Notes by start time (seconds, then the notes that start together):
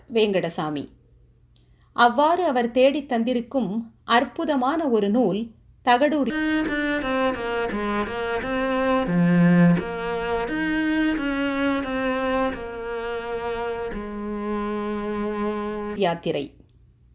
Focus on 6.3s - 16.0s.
6.30 D#4
6.68 D4
7.01 C4
7.34 A#3
7.71 G#3
8.06 A#3
8.42 C4
9.06 F3
9.79 A#3
10.48 D#4
11.17 C#4
11.83 C4
12.53 A#3
13.93 G#3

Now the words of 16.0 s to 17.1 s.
யாத்திரை.